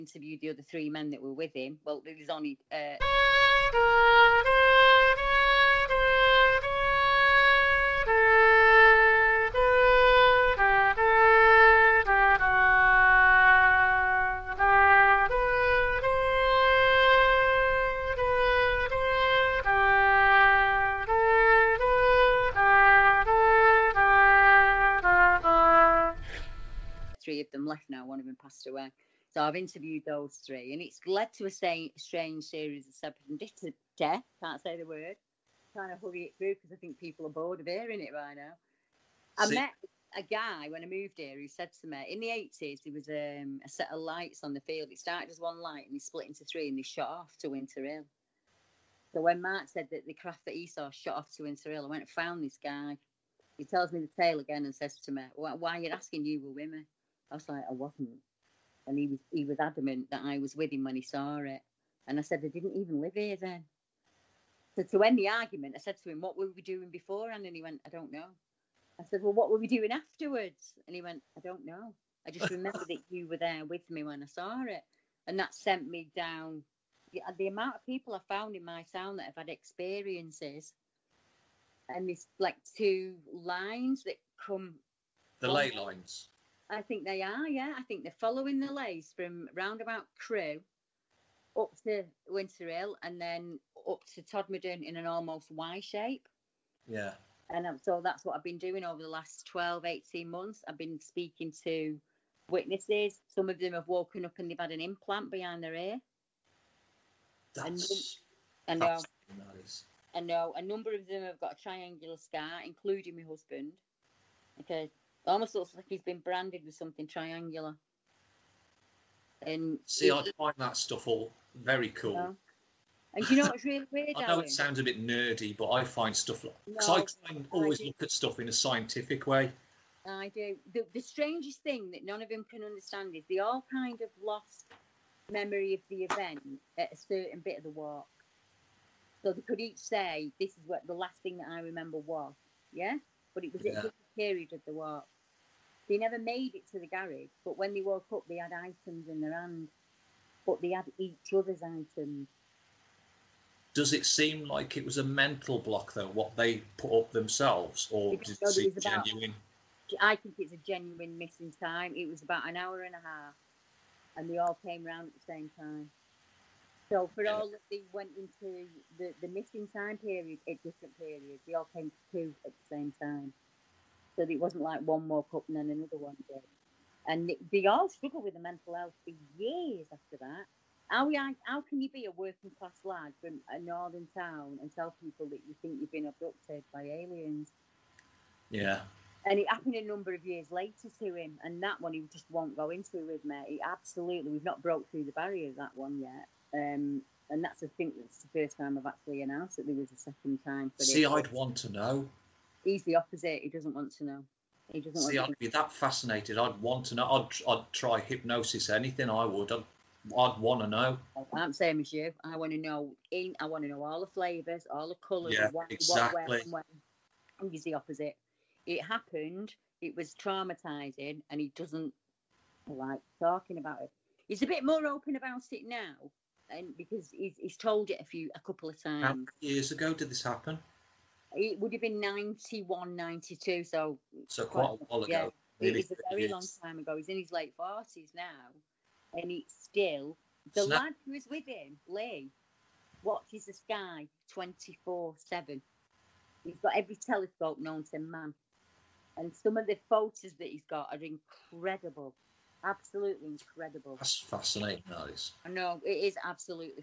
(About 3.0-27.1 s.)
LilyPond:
\new Staff \with { instrumentName = "oboe" } { \time 4/4 \tempo 4 = 83 cis''4 ais'4 c''4 cis''4 | c''4 cis''2 a'4~ | a'4 b'4. g'8 a'4~ | a'8 g'8 fis'2. |
g'4 b'4 c''2~ | c''4 b'4 c''4 g'4~ | g'4 a'4 b'4 g'4 | a'4 g'4. f'8 e'4 | }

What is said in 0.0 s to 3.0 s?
interviewed the other three men that were with him. Well, there's only uh,